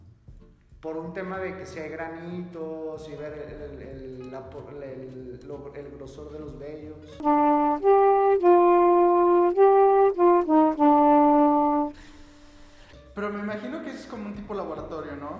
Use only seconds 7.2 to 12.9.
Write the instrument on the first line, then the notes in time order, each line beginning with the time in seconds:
saxophone
7.20 D4
7.79 G4
8.37 F4
9.53 G4
10.14 F4
10.45 D#4
10.75 D4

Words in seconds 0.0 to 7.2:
Por un tema de que si hay granitos y ver el, el- el- la el- lo- el grosor de los vellos.